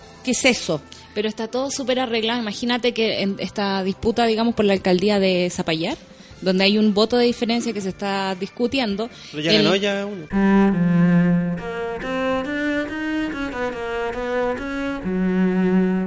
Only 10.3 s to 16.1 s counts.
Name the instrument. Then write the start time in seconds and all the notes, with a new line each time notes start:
cello
10.32 G3
10.72 F3
11.58 A#3
12.02 C4
12.45 D4
12.89 D#4
13.32 C#4
13.52 B3
13.72 A#3
14.13 B3
14.58 C#4
15.04 F#3